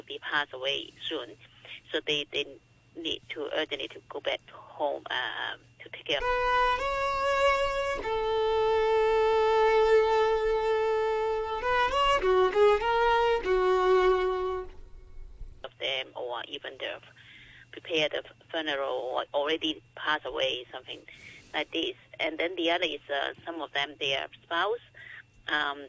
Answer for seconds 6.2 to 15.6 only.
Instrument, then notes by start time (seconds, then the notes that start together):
violin
6.20 B4
6.79 C#5
8.03 A4
11.62 B4
11.91 C#5
12.22 F#4
12.53 G#4
12.80 A#4
13.44 F#4